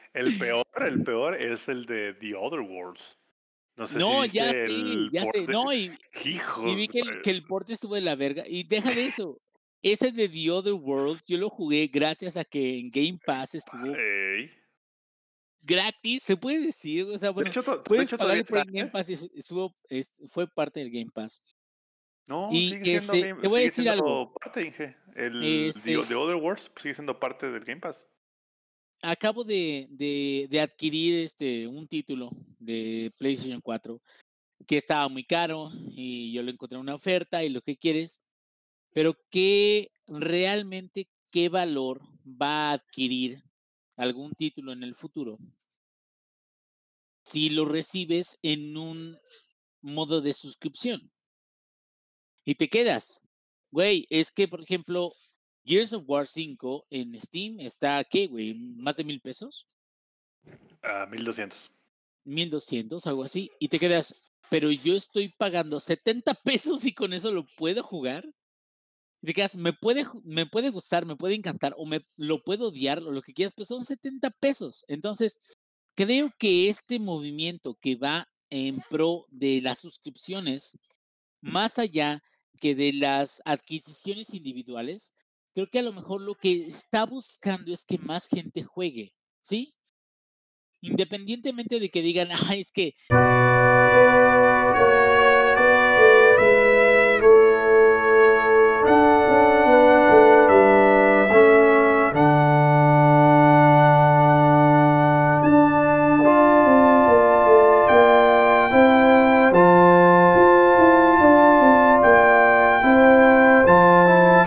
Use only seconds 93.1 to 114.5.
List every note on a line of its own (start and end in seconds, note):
93.10 93.92 B2
93.10 96.37 F#4
93.10 94.74 B4
93.10 94.73 D5
93.92 94.75 B3
94.73 95.57 A#3
94.73 95.55 C#5
94.73 95.56 C#5
95.55 95.97 B3
95.55 97.20 B4
95.55 96.37 D5
95.97 96.38 A3
96.37 97.20 G#3
96.37 98.82 E4
96.37 97.20 E5
97.20 98.85 A3
97.20 99.67 A4
97.20 98.85 C#5
98.82 101.28 D4
98.82 99.27 D4
98.82 100.48 F#5
99.28 99.65 C#4
99.65 100.06 B3
99.65 101.34 B4
100.09 100.49 A3
100.48 101.30 G3
100.48 102.12 E5
101.30 102.12 A3
101.30 102.12 C#4
101.30 106.22 A4
102.12 105.41 D3
102.12 106.23 D4
102.12 105.42 F#5
105.42 106.65 D4
105.42 107.88 A5
106.22 108.70 F4
106.22 108.69 D5
106.65 107.06 C4
107.07 107.45 A#3
107.45 107.86 A3
107.88 108.71 A#3
107.88 109.52 G5
108.70 109.51 C4
108.70 109.52 E4
108.70 111.19 C5
109.51 110.33 F3
109.51 112.82 F4
109.51 112.00 A5
110.35 110.76 F4
110.78 111.19 E4
111.19 111.60 D4
111.19 112.83 D5
111.60 112.01 C4
112.02 112.83 A#3
112.02 113.66 G5
112.82 113.65 C4
112.82 113.64 E4
112.82 114.46 C5
113.65 114.46 F3
113.65 114.06 F4
113.65 114.46 A5
114.06 114.46 E4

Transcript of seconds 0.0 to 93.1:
el peor, el peor es el de The Other Worlds. No sé No, si ya sé, el ya sé. de- No, y, Hijos, y vi que el, que el port estuvo de la verga. Y deja de eso. Ese de The Other World, yo lo jugué gracias a que en Game Pass estuvo Ey. gratis, se puede decir. O sea, De bueno, hecho, de puedes hecho, pagar todavía por Game ¿eh? Pass y estuvo, es- fue parte del Game Pass. No, Y, sigue siendo, este, Game- te voy a sigue decir algo. parte, Inge. El Este- The, The Other Worlds sigue siendo parte del Game Pass. Acabo de, de, de adquirir este, un título de PlayStation 4 que estaba muy caro y yo lo encontré en una oferta y lo que quieres, pero que realmente qué valor va a adquirir algún título en el futuro si lo recibes en un modo de suscripción y te quedas. Güey, es que, por ejemplo, Gears of War 5 en Steam está, ¿qué, güey? ¿Más de mil pesos? A 1200. 1200, algo así, y te quedas, pero yo estoy pagando 70 pesos y con eso lo puedo jugar. Y te quedas, me puede, me puede gustar, me puede encantar, o me lo puedo odiar, o lo que quieras, pues son 70 pesos. Entonces, creo que este movimiento que va en pro de las suscripciones, más allá que de las adquisiciones individuales, creo que a lo mejor lo que está buscando es que más gente juegue, ¿sí? Independientemente de que digan, ah, es que